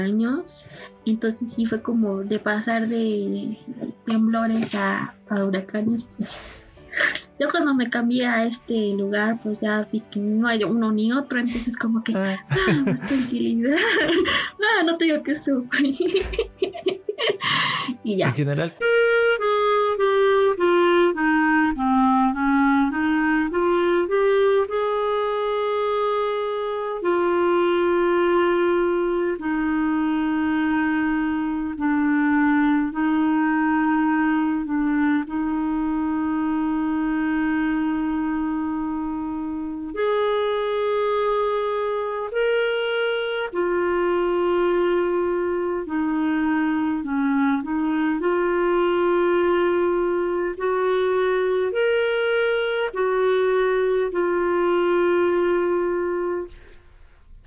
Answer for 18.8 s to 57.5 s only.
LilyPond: \new Staff \with { instrumentName = "clarinet" } { \time 4/4 \tempo 4 = 51 ais'8 gis'8 g'8 f'8 dis'8 c'8 cis'8 dis'8 | f'8 g'8 gis'2 f'4~ | f'4 dis'2 d'4 | dis'4. d'8 dis'2~ |
dis'2 gis'2 | ais'4 f'2 dis'4 | cis'8 dis'8 f'2 fis'4 | ais'4 fis'4 f'2 | }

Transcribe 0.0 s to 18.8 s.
años, entonces sí fue como de pasar de temblores a, a huracanes, pues. Yo cuando me cambié a este lugar, pues ya vi que no hay uno ni otro, entonces como que, Ay, ah, más tranquilidad, ah, no tengo que sufrir. y ya, En general